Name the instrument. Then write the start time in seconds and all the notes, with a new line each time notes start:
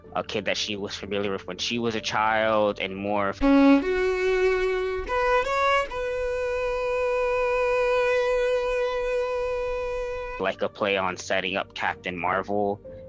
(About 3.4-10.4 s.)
violin
3.41 C#4
3.82 F#4
5.07 B4
5.44 C#5
5.90 B4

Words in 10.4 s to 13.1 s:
like a play on setting up Captain Marvel,